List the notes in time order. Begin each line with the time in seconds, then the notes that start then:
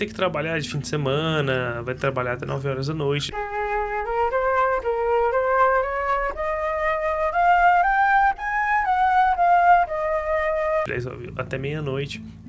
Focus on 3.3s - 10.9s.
3.32 G#4
4.05 A#4
4.30 C5
4.83 A#4
5.32 C5
5.82 C#5
6.35 D#5
7.32 F5
7.82 G5
8.38 G#5
8.85 F#5
9.35 F5
9.87 D#5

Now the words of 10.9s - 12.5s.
10 horas- até meia-noite.